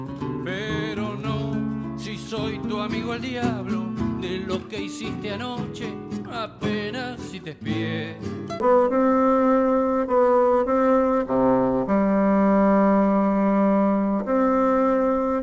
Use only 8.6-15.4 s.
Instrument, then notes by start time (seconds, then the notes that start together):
bassoon
8.60 B3
8.89 C4
10.07 B3
10.65 C4
11.26 C3
11.86 G3
14.25 C4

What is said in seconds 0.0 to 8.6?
Pero no, si soy tu amigo el diablo, de lo que hiciste anoche, apenas si te espié.